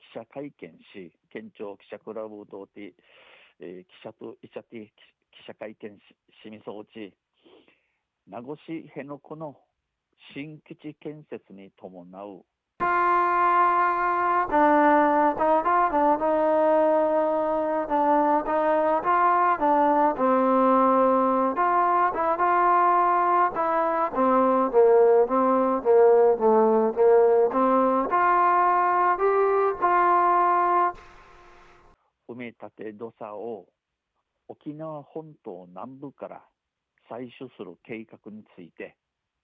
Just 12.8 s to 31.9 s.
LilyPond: \new Staff \with { instrumentName = "trombone" } { \time 4/4 \tempo 4 = 106 f'2. d'4~ | d'8 dis'8 f'8 d'8 dis'2~ | dis'4 d'4 dis'4 f'4 | d'4 c'2~ c'8 f'8~ |
f'8 e'8 f'2 e'4 | c'4 ais4 c'4 ais4 | a4 ais4 c'4 f'4~ | f'4 g'4 f'2 | }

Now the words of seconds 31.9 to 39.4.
埋め立て土佐を沖縄本島南部から採取する計画について